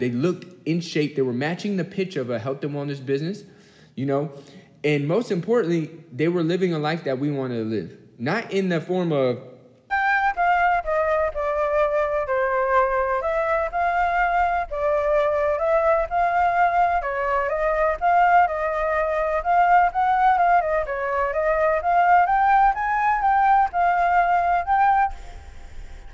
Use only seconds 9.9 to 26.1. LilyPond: \new Staff \with { instrumentName = "flute" } { \time 4/4 \tempo 4 = 126 g''4 f''4 dis''4 d''4~ | d''4 c''2 e''4 | f''2 d''2 | e''4 f''2 cis''4 |
dis''4 f''4 dis''2 | f''4 fis''4 f''8 dis''8 cis''4 | dis''4 f''4 g''4 gis''4 | g''4 f''2 g''4 | }